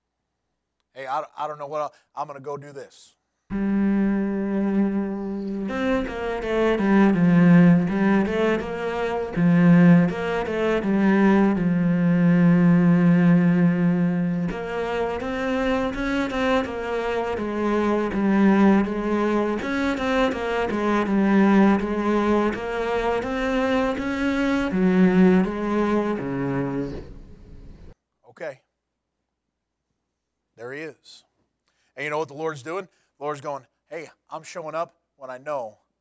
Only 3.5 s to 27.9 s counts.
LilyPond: \new Staff \with { instrumentName = "cello" } { \time 4/4 \tempo 4 = 82 g2. c'8 ais8 | a8 g8 f4 g8 a8 ais4 | f4 ais8 a8 g4 f4~ | f2. ais4 |
c'4 cis'8 c'8 ais4 gis4 | g4 gis4 cis'8 c'8 ais8 gis8 | g4 gis4 ais4 c'4 | cis'4 fis4 gis4 cis4 | }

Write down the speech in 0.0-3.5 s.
Hey, I, I don't know what i I'm going to go do this.